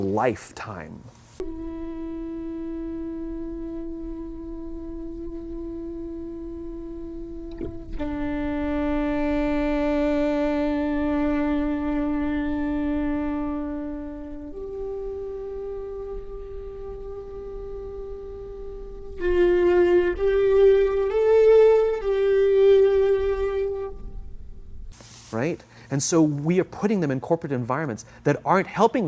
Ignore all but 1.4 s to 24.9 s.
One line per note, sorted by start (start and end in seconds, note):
1.40 7.96 E4
7.98 14.52 D4
14.52 19.20 G4
19.20 20.14 F4
20.17 21.10 G4
21.10 22.01 A4
22.01 23.88 G4